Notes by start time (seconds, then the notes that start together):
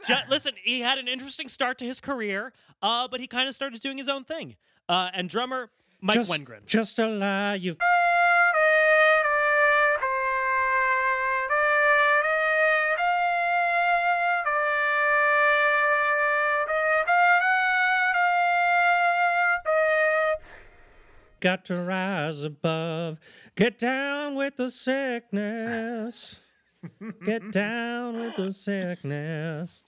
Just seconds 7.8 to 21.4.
7.80 F5
8.53 D#5
9.23 D5
10.01 C5
11.49 D5
12.22 D#5
12.97 F5
14.44 D5
16.67 D#5
17.07 F5
17.40 F#5
18.13 F5
19.65 D#5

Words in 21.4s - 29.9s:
got to rise above. Get down with the sickness. Get down with the sickness.